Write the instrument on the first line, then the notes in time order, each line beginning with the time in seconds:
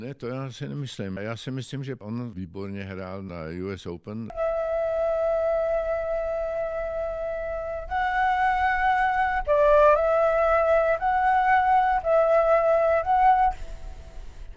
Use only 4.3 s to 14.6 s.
flute
4.30 E5
7.88 F#5
9.46 D5
9.95 E5
10.99 F#5
12.03 E5
13.02 F#5